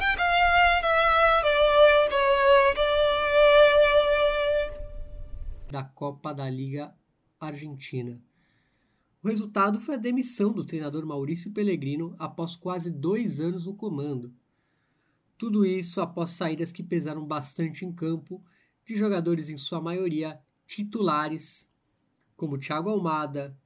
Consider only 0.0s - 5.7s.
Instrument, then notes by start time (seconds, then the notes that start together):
violin
0.00 G5
0.18 F5
0.82 E5
1.43 D5
2.10 C#5
2.75 D5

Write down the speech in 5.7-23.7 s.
da Copa da Liga Argentina. O resultado foi a demissão do treinador Maurício Pellegrino após quase dois anos no comando. Tudo isso após saídas que pesaram bastante em campo, de jogadores em sua maioria titulares, como Thiago Almada,